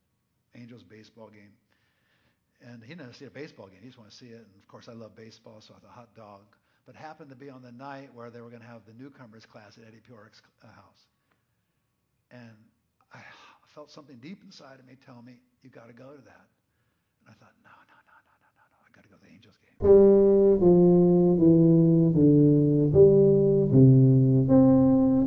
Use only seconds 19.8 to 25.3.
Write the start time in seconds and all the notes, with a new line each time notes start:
19.82 G3
20.60 F3
21.38 E3
22.14 D3
22.93 G3
23.71 C3
24.48 C4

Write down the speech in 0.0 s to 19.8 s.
Angels baseball game. And he didn't see a baseball game. He just wanted to see it. And of course, I love baseball, so I thought hot dog. But happened to be on the night where they were going to have the newcomers class at Eddie Piorek's uh, house. And I felt something deep inside of me tell me, you got to go to that. And I thought, no, no, no, no, no, no, no. I got to go to the Angels game.